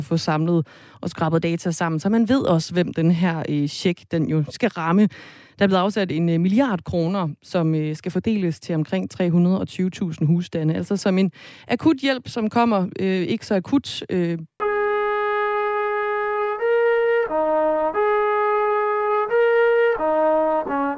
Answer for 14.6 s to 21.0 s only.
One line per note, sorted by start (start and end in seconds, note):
14.60 16.59 G#4
16.59 17.26 A#4
17.29 17.93 D#4
17.93 19.28 G#4
19.29 19.96 A#4
19.98 20.65 D#4
20.68 20.97 C#4